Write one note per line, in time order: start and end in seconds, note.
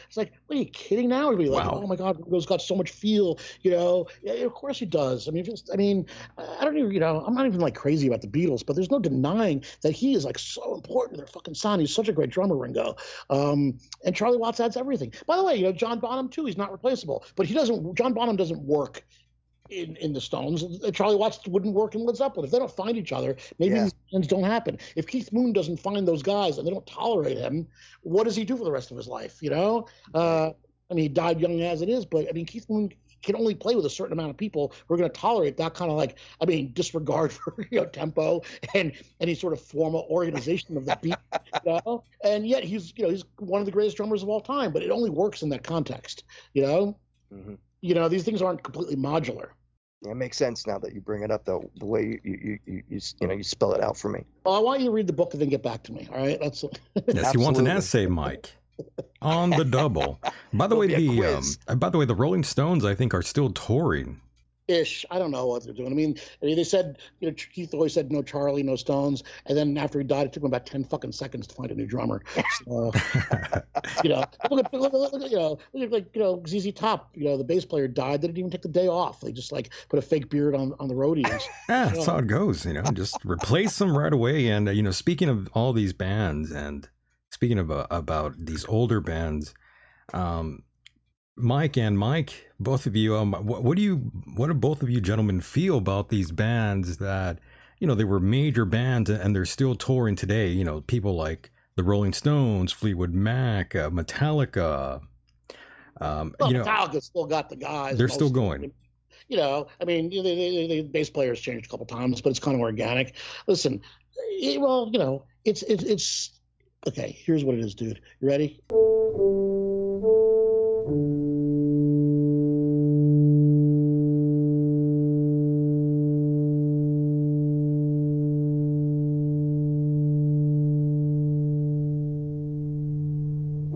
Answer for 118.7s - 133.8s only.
118.70 119.13 A3
119.16 120.01 G3
120.01 120.86 A3
120.87 133.72 D3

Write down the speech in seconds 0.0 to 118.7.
It's like, what are you kidding now? Everybody like, Wow. oh my God, Ringo's got so much feel. You know, yeah, of course he does. I mean, just, I mean, I don't even, you know, I'm not even like crazy about the Beatles, but there's no denying that he is like so important to their fucking sound. He's such a great drummer, Ringo. Um, and Charlie Watts adds everything. By the way, you know, John Bonham too, he's not replaceable, but he doesn't, John Bonham doesn't work in, in the Stones. Charlie Watts wouldn't work in Led Zeppelin. If they don't find each other, maybe Yeah. these things don't happen. If Keith Moon doesn't find those guys and they don't tolerate him, what does he do for the rest of his life? You know? Uh, I mean, he died young as it is, but I mean, Keith Moon can only play with a certain amount of people who are going to tolerate that kind of like, I mean, disregard for you know tempo and any sort of formal organization of the beat. You know? And yet he's you know he's one of the greatest drummers of all time, but it only works in that context. You know, hmm you know these things aren't completely modular. Yeah, it makes sense now that you bring it up, though. The way you you you you, you, you know you spell it out for me. Well, I want you to read the book and then get back to me. All right, that's Yes, he wants an essay, Mike. On the double. By the There'll way, the um, by the way, the Rolling Stones, I think, are still touring. Ish. I don't know what they're doing. I mean, I mean, they said you know Keith always said no Charlie, no Stones, and then after he died, it took him about ten fucking seconds to find a new drummer. So, you know, look at, look, look, at, you know, look at like you know ZZ Top. You know, the bass player died. They didn't even take the day off. They just like put a fake beard on on the roadies. Yeah, that's how it goes. You know, just replace them right away. And uh, you know, speaking of all these bands, and speaking of uh, about these older bands, um, Mike and Mike, both of you, um, what, what do you, what do both of you gentlemen feel about these bands that, you know, they were major bands and they're still touring today? You know, people like the Rolling Stones, Fleetwood Mac, uh, Metallica. Um, Well, you know, Metallica still got the guys. they're still going. You know, I mean, the, the, the bass players changed a couple times, but it's kind of organic. Listen, it, well, you know, it's it's it's okay. Here's what it is, dude. You ready?